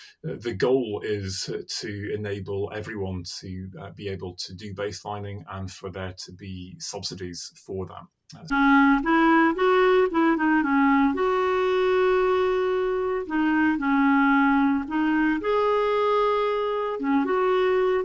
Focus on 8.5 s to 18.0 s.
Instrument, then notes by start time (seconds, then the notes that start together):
clarinet
8.50 C#4
9.02 E4
9.54 F#4
10.10 E4
10.37 D#4
10.62 C#4
11.14 F#4
13.26 D#4
13.78 C#4
14.87 D#4
15.41 G#4
16.99 C#4
17.24 F#4